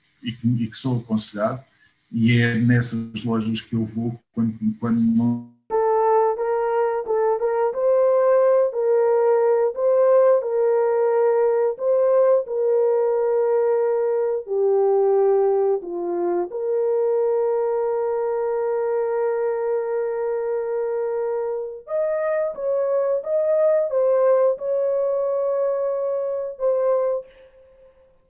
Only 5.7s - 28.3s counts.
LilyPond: \new Staff \with { instrumentName = "horn" } { \time 4/4 \tempo 4 = 89 a'4 ais'4 a'8 ais'8 c''4~ | c''8 ais'4. c''4 ais'4~ | ais'4 c''4 ais'2~ | ais'4 g'2 f'4 |
ais'1~ | ais'1 | dis''4 cis''4 dis''4 c''4 | cis''2. c''4 | }